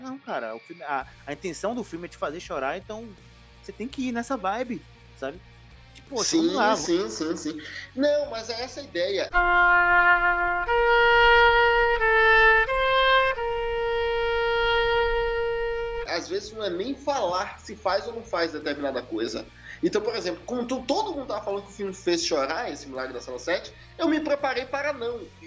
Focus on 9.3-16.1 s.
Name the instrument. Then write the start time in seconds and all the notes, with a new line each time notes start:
oboe
9.32 F4
10.66 A#4
11.99 A4
12.67 C5
13.36 A#4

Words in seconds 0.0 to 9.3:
Não, cara, o filme, a, a intenção do filme é te fazer chorar, então você tem que ir nessa vibe, sabe? Sim, lá, sim, sim, sim. Não, mas é essa ideia.